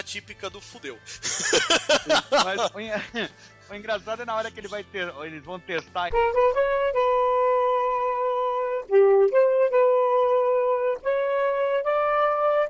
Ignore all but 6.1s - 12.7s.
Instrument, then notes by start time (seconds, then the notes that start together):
saxophone
6.12 A#4
6.33 B4
6.53 C#5
6.93 B4
8.88 G4
9.31 C5
9.70 B4
11.03 C#5
11.83 D5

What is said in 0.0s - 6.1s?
típica do fudeu. Mas o, en- o engraçado é na hora que ele vai ter. Eles vão testar